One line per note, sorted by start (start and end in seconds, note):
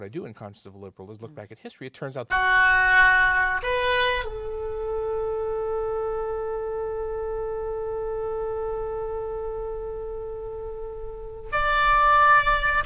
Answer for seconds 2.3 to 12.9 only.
2.30 3.61 F#4
3.62 4.24 B4
4.24 11.49 A4
11.52 12.83 D5